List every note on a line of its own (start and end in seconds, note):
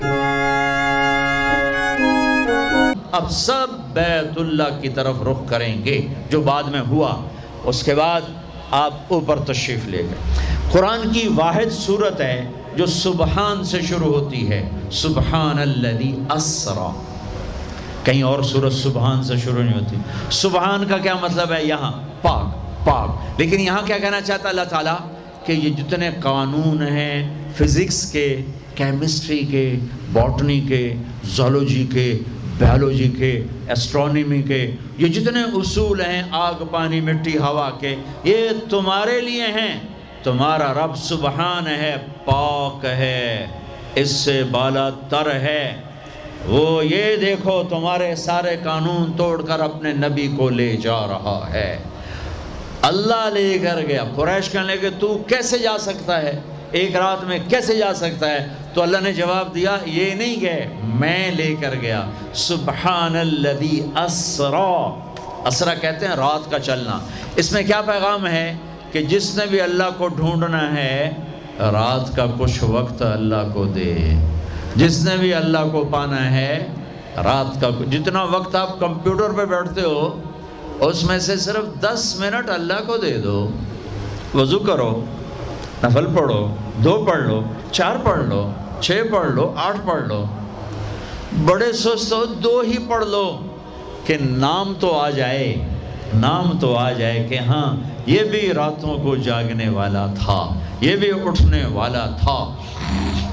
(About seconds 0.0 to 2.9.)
0.00 1.48 C#3
0.00 1.97 C#4
0.00 2.93 G#4
0.00 1.72 F5
1.49 1.97 C#4
1.72 1.96 F#5
1.96 2.45 C4
1.96 2.46 D#4
1.96 2.45 G#5
2.45 2.69 A#3
2.45 2.70 C#4
2.45 2.93 F#5
2.70 2.93 C4
2.70 2.93 D#4